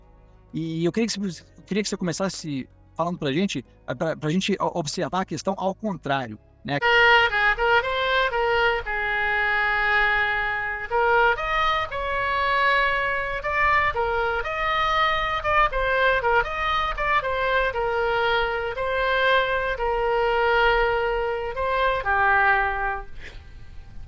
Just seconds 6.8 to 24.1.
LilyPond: \new Staff \with { instrumentName = "oboe" } { \time 4/4 \tempo 4 = 118 ais'4 gis'8 ais'8 c''4 ais'4 | gis'1 | ais'4 dis''4 cis''2~ | cis''4 d''4 ais'4 dis''4~ |
dis''4 d''8 c''4 ais'8 dis''4 | d''8 c''4 ais'2 c''8~ | c''4. ais'2~ ais'8~ | ais'4 c''4 g'2 | }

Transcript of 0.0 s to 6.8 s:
E eu queria que você, queria que você começasse falando para a gente, para a gente observar a questão ao contrário, né?